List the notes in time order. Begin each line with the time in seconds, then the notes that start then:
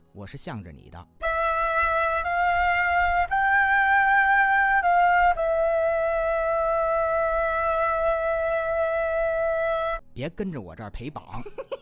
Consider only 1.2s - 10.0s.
1.21 E5
2.23 F5
3.29 G5
4.82 F5
5.35 E5